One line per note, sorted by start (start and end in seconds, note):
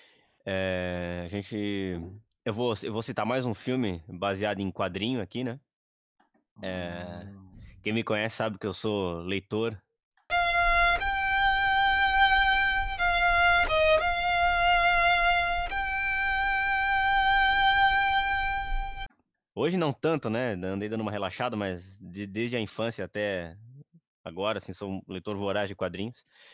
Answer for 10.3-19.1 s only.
10.30 10.97 F5
11.00 12.98 G5
12.98 13.65 F5
13.68 14.00 D#5
14.00 15.69 F5
15.70 19.06 G5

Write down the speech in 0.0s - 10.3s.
é, a gente, eu vou, eu vou citar mais um filme baseado em quadrinho aqui, né? É, hum. Quem me conhece sabe que eu sou leitor